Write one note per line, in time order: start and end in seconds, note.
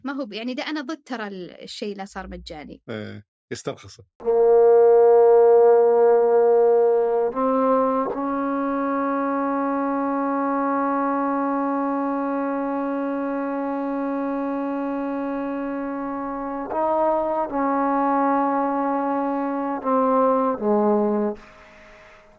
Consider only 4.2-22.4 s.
4.20 7.32 A#3
7.32 8.10 C4
8.13 16.70 C#4
16.71 17.49 D#4
17.49 19.81 C#4
19.81 20.58 C4
20.58 21.36 G#3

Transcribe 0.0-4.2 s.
ما هو ب... يعني ده أنا ضد ترى الشيء لا صار مجاني. آه، يسترخصه.